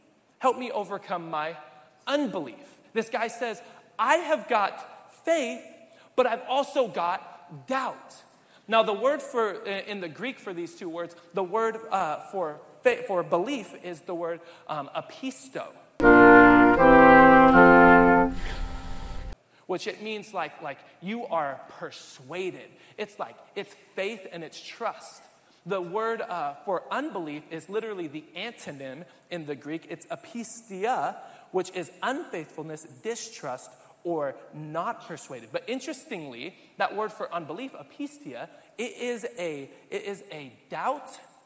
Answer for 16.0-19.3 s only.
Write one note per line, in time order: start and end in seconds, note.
16.00 16.76 A#2
16.00 16.76 D4
16.00 16.77 F4
16.00 16.76 A#4
16.76 17.53 E3
16.76 18.33 C4
16.76 17.52 G4
16.76 17.52 C5
17.52 18.28 F3
17.52 18.28 F4
17.52 18.30 A4